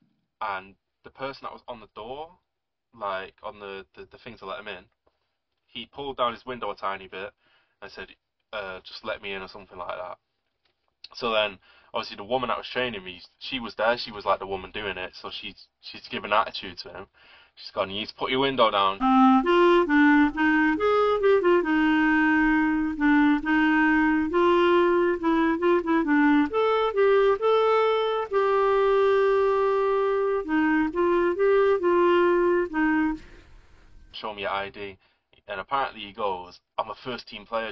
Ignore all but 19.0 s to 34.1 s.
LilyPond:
\new Staff \with { instrumentName = "clarinet" } { \time 4/4 \tempo 4 = 136 c'4 f'4 d'4 dis'4 | gis'4 g'8 f'8 dis'2~ | dis'4 d'4 dis'2 | f'2 e'4 f'8 e'8 |
d'4 a'4 g'4 a'4~ | a'4 g'2.~ | g'2 dis'4 f'4 | g'4 f'2 dis'4 | }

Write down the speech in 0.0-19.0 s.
and the person that was on the door, like on the, the, the thing to let him in, he pulled down his window a tiny bit and said, uh, just let me in or something like that. So then, obviously, the woman that was training me, she was there. She was like the woman doing it. So she's she's giving attitude to him. She's gone. You need to put your window down.